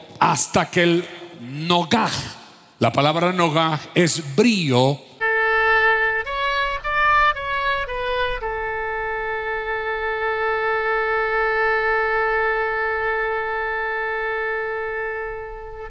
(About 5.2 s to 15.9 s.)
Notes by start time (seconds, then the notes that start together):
5.20 A4
6.25 C#5
6.83 D5
7.34 C#5
7.87 B4
8.41 A4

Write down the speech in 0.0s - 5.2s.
hasta que el nogaj, la palabra nogaj es brillo